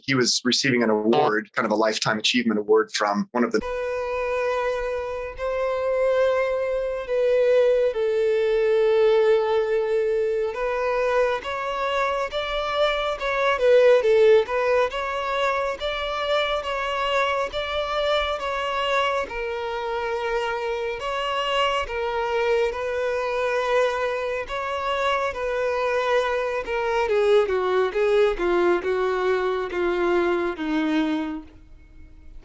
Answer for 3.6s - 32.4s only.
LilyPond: \new Staff \with { instrumentName = "violin" } { \time 4/4 \tempo 4 = 69 b'2 c''2 | b'4 a'2. | b'4 cis''4 d''4 cis''8 b'8 | a'8 b'8 cis''4 d''4 cis''4 |
d''4 cis''4 ais'2 | cis''4 ais'4 b'2 | cis''4 b'4. ais'8 gis'8 fis'8 | gis'8 f'8 fis'4 f'4 dis'4 | }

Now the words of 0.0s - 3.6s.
He was receiving an award, kind of a lifetime achievement award from one of the